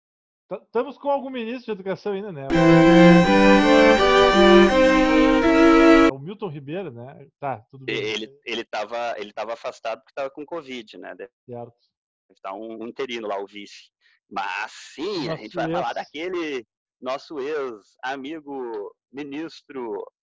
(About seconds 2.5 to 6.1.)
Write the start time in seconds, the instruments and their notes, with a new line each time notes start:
2.50 cello E3, viola E4, violin C5 G5
2.86 cello F3
3.25 cello G3, viola D4, violin B4
3.61 cello A3, violin C5
3.97 cello B3, viola G4, violin D5
4.33 cello G3, viola F4
4.68 cello C4, viola D#4, violin C5
5.06 violin A#4
5.41 cello C#4, viola E4, violin E5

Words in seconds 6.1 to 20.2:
O Milton Ribeiro, né? Tá, tudo bem. Ele, ele, tava, ele tava afastado porque estava com Covid, né? Certo. Deve estar um interino lá, o vice. Mas sim, nosso a gente vai ex. falar daquele nosso ex-amigo ministro